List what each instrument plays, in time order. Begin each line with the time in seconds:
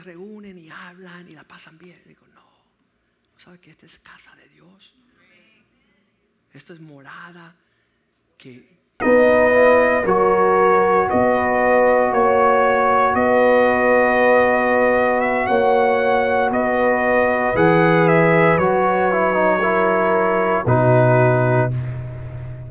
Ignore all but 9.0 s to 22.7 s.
9.00 tuba B3, trombone D#4, horn B4, trumpet D#5
9.51 trombone E4
10.03 tuba F#3, trombone F#4, horn A#4, trumpet C#5
11.09 tuba B3, horn B4, trumpet D#5
12.11 tuba A#3, trumpet C#5, horn C#5
13.14 tuba B3, horn B4, trumpet D#5
15.20 trumpet E5
15.46 tuba A#3, horn C#5, trumpet F#5
16.50 tuba B3, horn B4, trumpet D#5
17.54 tuba E3, trombone G#4, trumpet F#5
18.07 trumpet E5
18.57 tuba F#3, trombone F#4, trumpet C#5
19.11 trombone E4
19.33 trombone D#4
19.59 trombone E4, horn A#4
20.66 tuba B2, trombone D#4, horn F#4, trumpet B4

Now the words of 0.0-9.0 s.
reúnen y hablan y la pasan bien. digo, no, ¿no sabe que esta es casa de Dios? Esto es morada, que